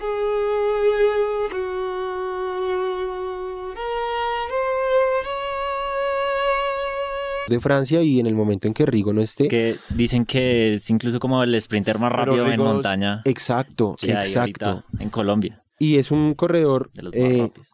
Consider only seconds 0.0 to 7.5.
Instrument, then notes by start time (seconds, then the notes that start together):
violin
0.00 G#4
1.51 F#4
3.75 A#4
4.49 C5
5.24 C#5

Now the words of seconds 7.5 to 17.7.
de Francia y en el momento en que Rigo no esté. Es que dicen que es incluso como el sprinter más rápido en montaña Exacto, exacto. ahorita en Colombia. Y es un corredor. De los más eh.